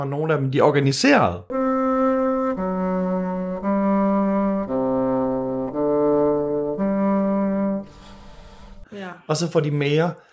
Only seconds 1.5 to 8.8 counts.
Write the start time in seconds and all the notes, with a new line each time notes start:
1.50 C4
2.56 F#3
3.61 G3
4.66 C3
5.72 D3
6.77 G3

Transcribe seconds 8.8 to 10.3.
Ja. Og så får de mere.